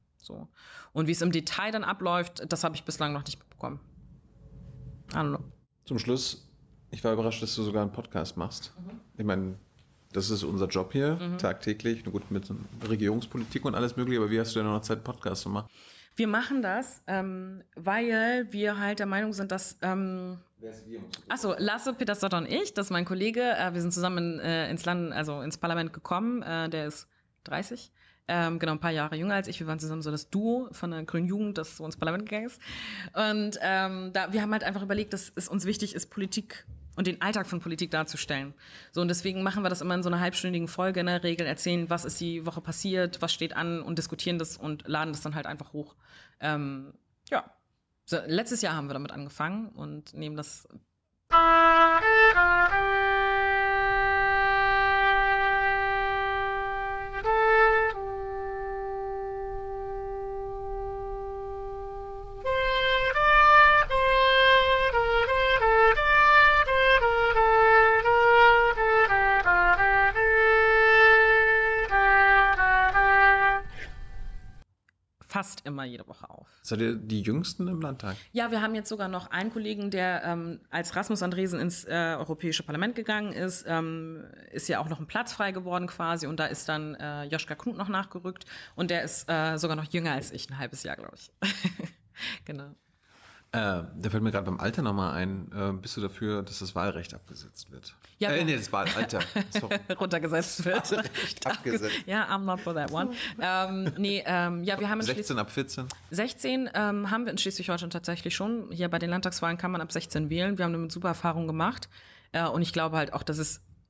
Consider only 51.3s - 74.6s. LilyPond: \new Staff \with { instrumentName = "oboe" } { \time 4/4 \tempo 4 = 86 e'4 a'8 f'8 g'2~ | g'1~ | g'8 a'4 g'2~ g'8~ | g'1 |
c''4 d''4 c''4. ais'8 | c''8 a'8 d''4 c''8 ais'8 a'4 | ais'4 a'8 g'8 f'8 g'8 a'4~ | a'4. g'4 fis'8 g'4 | }